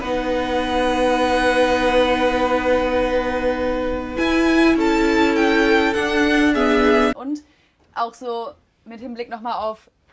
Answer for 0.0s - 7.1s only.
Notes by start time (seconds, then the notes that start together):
0.00 B3 D#4 B4 F#5
4.16 E4 G#5
4.75 C#4 A4 A5
5.35 G5
5.93 D4 F#5
6.53 B3 G#4 E5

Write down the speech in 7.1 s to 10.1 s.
Und auch so mit Hinblick nochmal auf,